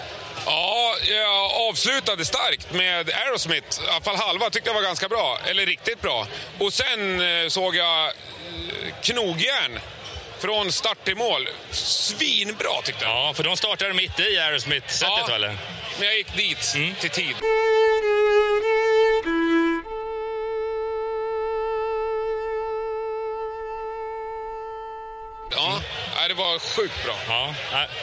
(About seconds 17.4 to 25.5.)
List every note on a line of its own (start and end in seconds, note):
17.41 18.01 A4
18.01 18.61 G#4
18.61 19.23 A4
19.25 19.83 E4
19.83 25.49 A4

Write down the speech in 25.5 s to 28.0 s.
Ja. Nej, det var sjukt bra. Ja.